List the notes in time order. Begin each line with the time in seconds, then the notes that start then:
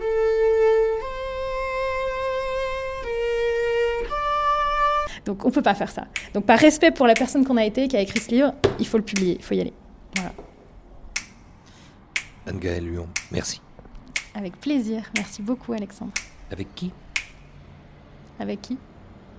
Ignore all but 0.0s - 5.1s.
0.00 A4
1.00 C5
3.04 A#4
4.09 D5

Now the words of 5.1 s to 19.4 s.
Donc on peut pas faire ça. Donc par respect pour la personne qu'on a été, qui a écrit ce livre, il faut le publier, il faut y aller. Voilà. Anne-Gaëlle Lyon, merci. Avec plaisir. Merci beaucoup, Alexandre. Avec qui? Avec qui?